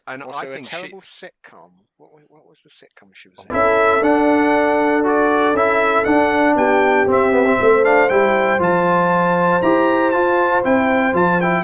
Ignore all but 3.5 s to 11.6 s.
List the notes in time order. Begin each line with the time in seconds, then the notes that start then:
3.50 C#4 E4 A4 E5
4.00 D4 F#5
5.03 F#4 D5
5.53 C#4 E4 E5
6.04 D4 F#5
6.55 B3 G4 G5
7.06 C4 E5
7.31 B3
7.46 C4
7.59 A3 C5
7.83 D4 F5
8.09 G3 E4 G5
8.59 F3 F4 A5
9.62 E4 G4 A#5
10.11 F4 A5
10.63 C4 E4 G5
11.12 F3 F4 A5
11.40 E4 G5